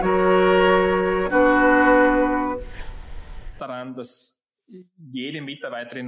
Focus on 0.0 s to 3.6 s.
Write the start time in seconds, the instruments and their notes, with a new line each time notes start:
0.00 bassoon F#3, clarinet F#4, oboe A#4, flute C#5
1.28 bassoon B3, clarinet D4, oboe F#4, flute B4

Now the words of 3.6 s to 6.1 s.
daran, dass jede Mitarbeiterin